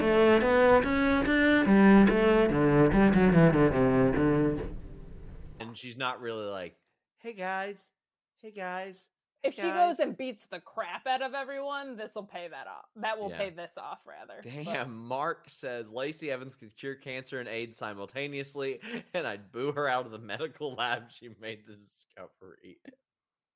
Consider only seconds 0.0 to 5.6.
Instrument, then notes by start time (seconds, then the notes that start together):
cello
0.00 A3
0.41 B3
0.83 C#4
1.26 D4
1.65 G3
2.09 A3
2.50 D3
2.92 G3
3.14 F#3
3.33 E3
3.53 D3
3.71 C3
4.16 D3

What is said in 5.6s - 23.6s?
And she's not really like hey guys. Hey guys if she goes and beats the crap out of everyone, this will pay that off. That will yeah. pay this off, rather. Damn, but... Mark says Lacey Evans could cure cancer and AIDS simultaneously, and I'd boo her out of the medical lab she made the discovery.